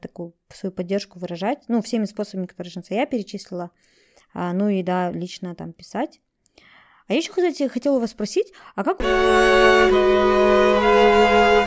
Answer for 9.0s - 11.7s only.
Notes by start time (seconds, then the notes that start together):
9.00 A3 F#4 C#5 F#5
9.89 G#3 B4 D#5
10.76 G#4 F5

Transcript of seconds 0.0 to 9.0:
такую свою поддержку выражать, ну, всеми способами, которые я перечислила, а, ну и, да, лично там писать. А я еще, кстати, хотела вас спросить, а как